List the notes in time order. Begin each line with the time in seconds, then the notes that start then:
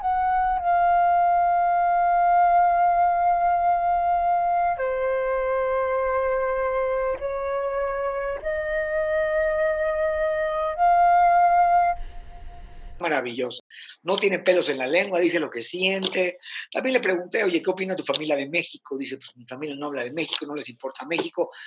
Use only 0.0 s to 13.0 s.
0.00 F#5
0.59 F5
4.77 C5
7.19 C#5
8.42 D#5
10.75 F5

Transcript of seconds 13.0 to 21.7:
maravillosa. No tiene pelos en la lengua, dice lo que siente. También le pregunté, oye, ¿qué opina tu familia de México? Dice, pues mi familia no habla de México, no les importa México,